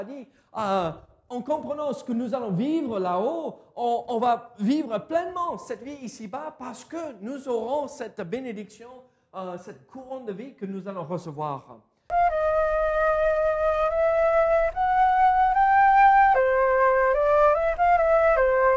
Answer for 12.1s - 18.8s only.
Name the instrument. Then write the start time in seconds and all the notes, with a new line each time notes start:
flute
12.10 F5
12.29 D#5
13.89 E5
14.73 F#5
15.53 G5
16.35 C5
17.13 D5
17.54 E5
17.77 F5
17.97 E5
18.36 C5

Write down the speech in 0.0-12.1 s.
dit. Euh, en comprenant ce que nous allons vivre là-haut, on, va vivre pleinement cette vie ici-bas parce que nous aurons cette bénédiction, cette couronne de vie que nous allons recevoir.